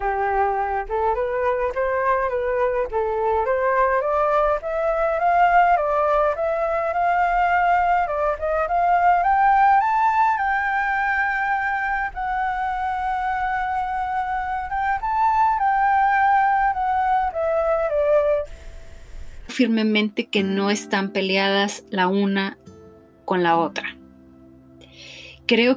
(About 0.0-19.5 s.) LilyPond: \new Staff \with { instrumentName = "flute" } { \time 4/4 \tempo 4 = 104 g'4. a'8 b'4 c''4 | b'4 a'4 c''4 d''4 | e''4 f''4 d''4 e''4 | f''2 d''8 dis''8 f''4 |
g''4 a''4 g''2~ | g''4 fis''2.~ | fis''4. g''8 a''4 g''4~ | g''4 fis''4 e''4 d''4 | }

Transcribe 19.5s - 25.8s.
firmemente que no están peleadas la una con la otra. Creo